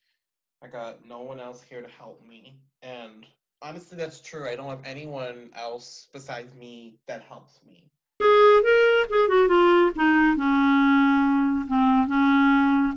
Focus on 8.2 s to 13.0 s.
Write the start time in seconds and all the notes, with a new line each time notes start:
8.20 G#4
8.63 A#4
9.09 G#4
9.28 F#4
9.48 F4
9.95 D#4
10.36 C#4
11.67 C4
12.07 C#4